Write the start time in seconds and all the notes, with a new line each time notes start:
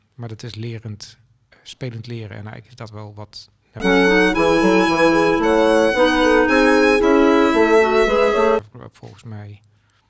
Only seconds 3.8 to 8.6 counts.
3.80 F#3 C#4 A4 F#5
4.07 D#4
4.33 E3 E4 G#4 G#5
4.60 F#3 A4
4.88 E3 B4
5.12 G#4
5.38 A3 C#5 F#5
5.94 B3 D#4 B4
6.22 A4
6.46 C4 G#4 G#5
6.98 C#4 E4 E5
7.53 A3 A4
7.80 F#4
8.06 G#3 G#4 B4
8.32 A3 C#5